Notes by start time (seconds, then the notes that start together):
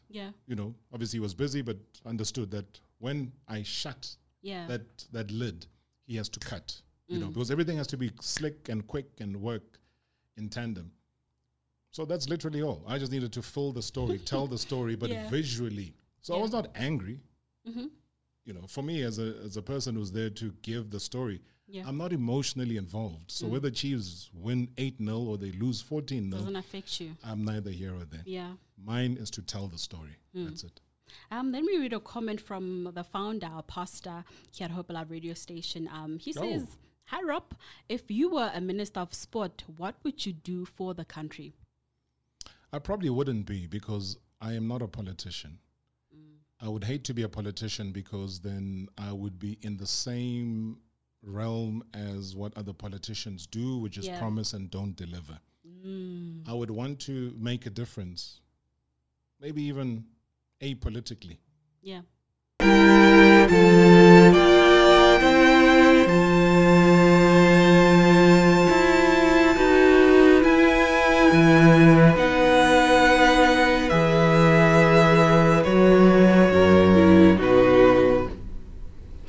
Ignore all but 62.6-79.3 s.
62.60 G3 E4 A#4 G5
63.46 F3 F4 A4 A5
64.32 A#3 D5 G5
65.20 C4 E4 C5
66.06 F3 F4 A5
68.69 E4
69.55 D#4 F#4 B4
70.40 E4 G#5
71.31 E3
72.15 B3 D#4 F#5
73.89 E3 G#4 E5
75.64 F#3 F#4 C#5
76.51 F#2 A#4
76.95 E4
77.36 B2 D#4 F#4 B4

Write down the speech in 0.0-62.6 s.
Yeah. You know, obviously he was busy, but understood that when I shut Yeah. that that lid, he has to cut. You know, Mm. because everything has to be slick and quick and work in tandem. So that's literally all. I just needed to fill the story, tell the story, but Yeah. visually. So I was not angry. Mm-hmm. You know, for me as a as a person who's there to give the story, Yeah. I'm not emotionally involved. So Mm. whether Chiefs win 8 0 or they lose 14 0, Doesn't affect you. I'm neither here or there. Yeah. Mine is to tell the story. Mm. That's it. Um, then we read a comment from the founder, our pastor here at Hope Alive radio station. Um, he Oh. says, Hi Rob, if you were a minister of sport, what would you do for the country? I probably wouldn't be because I am not a politician. I would hate to be a politician because then I would be in the same realm as what other politicians do, which is Yeah. promise and don't deliver. Mm. I would want to make a difference, maybe even apolitically. Yeah.